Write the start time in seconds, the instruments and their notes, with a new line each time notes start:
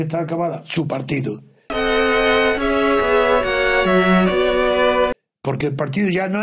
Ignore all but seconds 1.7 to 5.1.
1.70 cello C4, viola A4, violin D#5 F#5
2.55 cello C#4, viola G#4, violin C#5 E5
3.00 cello B3
3.40 cello A#3, viola F#4, violin F#5
3.85 cello F#3, violin E5
4.25 cello B3, violin D5
4.70 violin B4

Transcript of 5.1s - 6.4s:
Porque el partido ya no